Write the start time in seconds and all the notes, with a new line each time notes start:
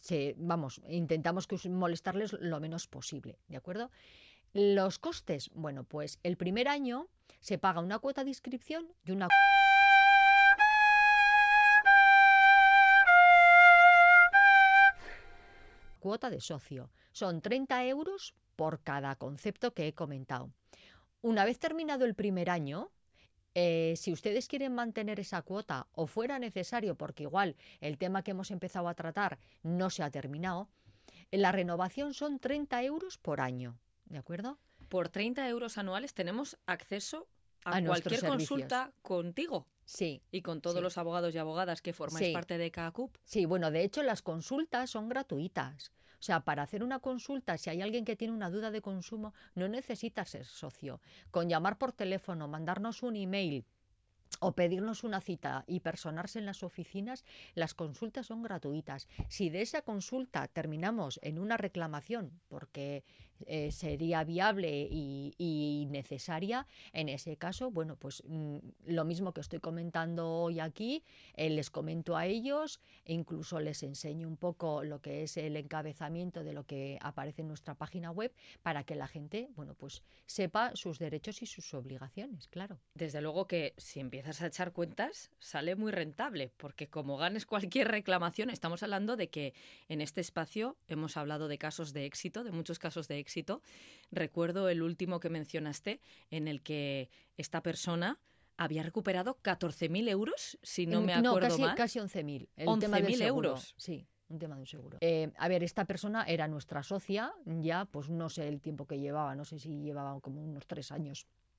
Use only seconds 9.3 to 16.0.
9.30 G5
10.58 G#5
11.84 G5
13.05 F5
14.32 G5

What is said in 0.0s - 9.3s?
vamos, intentamos molestarles lo menos posible, ¿de acuerdo? Los costes, bueno, pues el primer año se paga una cuota de inscripción y una